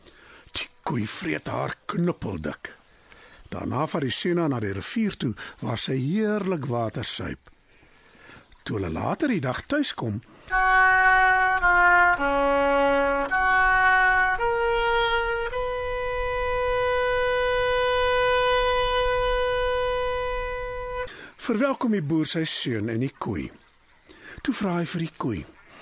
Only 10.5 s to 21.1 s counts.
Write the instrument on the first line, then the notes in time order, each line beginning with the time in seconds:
oboe
10.50 F#4
11.61 F4
12.18 C#4
13.30 F#4
14.38 A#4
15.51 B4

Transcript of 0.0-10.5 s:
Die koei vreet haar knuppeldik. Daarna vat die seun haar na die rivier toe waar sy heerlik water suip. Toe hulle later die dag tuis kom,